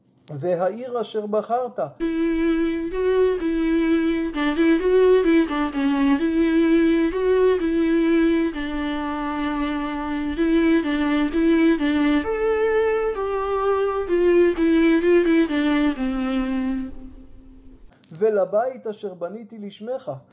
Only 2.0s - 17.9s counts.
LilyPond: \new Staff \with { instrumentName = "viola" } { \time 4/4 \tempo 4 = 129 e'2 fis'4 e'4~ | e'4 d'8 e'8 fis'4 e'8 d'8 | cis'4 e'2 fis'4 | e'2 d'2~ |
d'2 e'4 d'4 | e'4 d'4 a'2 | g'2 f'4 e'4 | f'8 e'8 d'4 c'2 | }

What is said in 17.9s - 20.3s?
ולבית אשר בניתי לשמך,